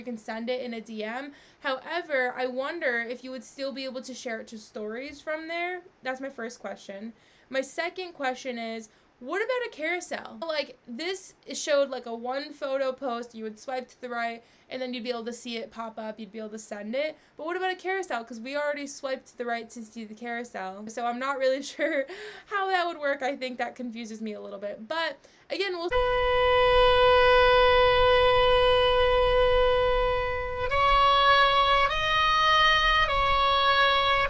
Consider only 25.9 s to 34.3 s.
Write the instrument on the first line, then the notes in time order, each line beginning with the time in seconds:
oboe
25.91 B4
30.70 C#5
31.89 D#5
33.08 C#5